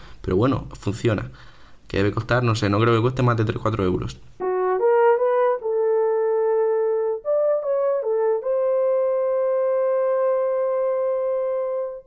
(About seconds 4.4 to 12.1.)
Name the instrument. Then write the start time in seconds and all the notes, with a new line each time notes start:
horn
4.40 F#4
4.79 A#4
5.17 B4
5.61 A4
7.24 D5
7.62 C#5
8.03 A4
8.42 C5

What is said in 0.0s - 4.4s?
pero bueno, funciona. Que debe costar, no sé, no creo que cueste más de 3-4 euros.